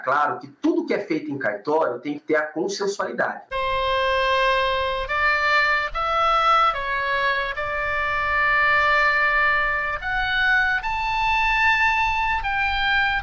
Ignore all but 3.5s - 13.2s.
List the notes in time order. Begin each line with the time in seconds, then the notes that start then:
3.51 C5
5.08 D5
5.94 E5
6.73 C#5
7.55 D5
10.01 F#5
10.82 A5
12.43 G5